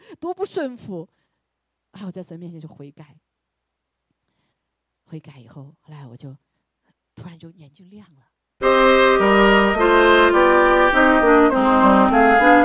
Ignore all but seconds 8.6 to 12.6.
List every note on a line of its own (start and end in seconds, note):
8.61 9.19 C4
8.61 9.77 G4
8.61 9.19 C5
8.61 10.32 D#5
9.19 9.73 G3
9.19 9.77 A#4
9.73 10.31 A3
9.73 10.92 F4
9.73 10.33 C5
10.32 10.90 B3
10.32 11.49 G4
10.32 10.91 D5
10.92 11.20 C4
10.92 11.21 D#4
10.92 11.49 D#5
11.20 11.50 A#3
11.20 11.50 D4
11.49 12.38 C4
11.49 12.12 D#4
11.49 12.08 C5
11.56 11.82 G#3
11.82 12.09 G3
12.09 12.38 A3
12.09 12.65 G#4
12.09 12.65 F5
12.38 12.65 B3
12.38 12.65 D4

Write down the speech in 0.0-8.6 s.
多不顺服。然后在神面前就悔改，悔改以后，后来我就突然就眼睛亮了，